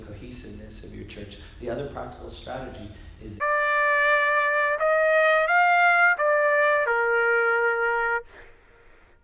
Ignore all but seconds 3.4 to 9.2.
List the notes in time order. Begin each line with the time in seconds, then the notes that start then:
3.40 D5
4.79 D#5
5.47 F5
6.17 D5
6.86 A#4